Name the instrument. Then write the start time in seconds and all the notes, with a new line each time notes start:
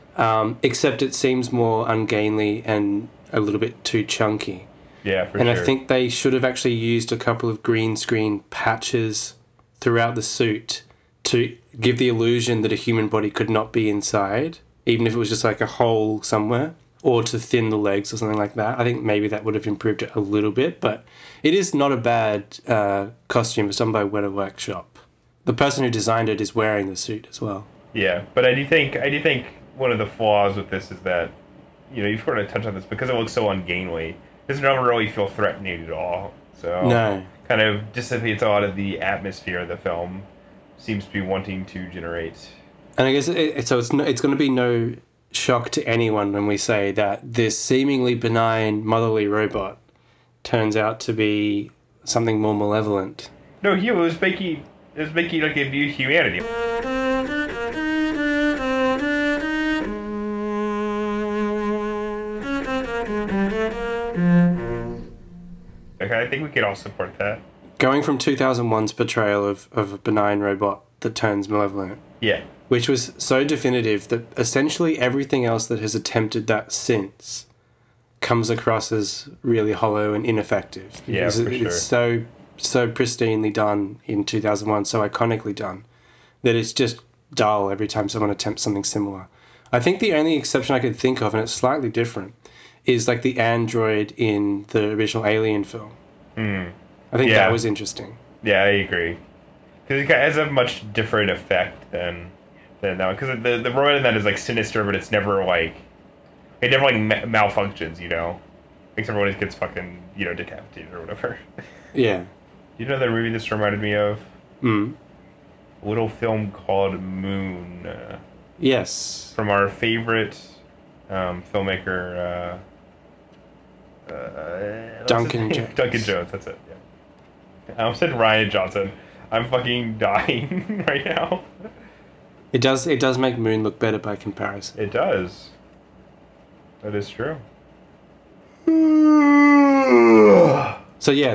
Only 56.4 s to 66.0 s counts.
cello
56.40 A#3
56.83 C4
57.27 D4
57.51 A#3
57.73 D#4
58.15 D4
58.57 C4
58.99 D4
59.40 D#4
59.85 G#3
62.42 C#4
62.65 C4
62.84 A#3
63.06 G#3
63.30 G3
63.50 A3
63.71 A#3
64.16 F3
64.55 A#2